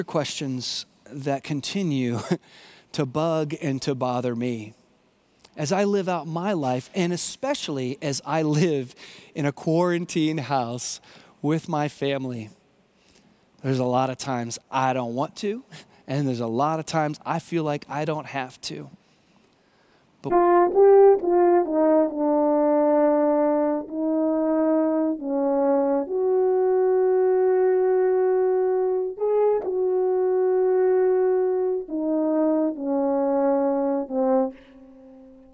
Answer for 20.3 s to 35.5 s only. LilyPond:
\new Staff \with { instrumentName = "horn" } { \time 4/4 \tempo 4 = 135 f'4 g'4 f'4 dis'4 | d'1 | dis'2. cis'4~ | cis'4 fis'2.~ |
fis'1 | gis'4 fis'2.~ | fis'2 dis'2 | cis'2. c'4 | }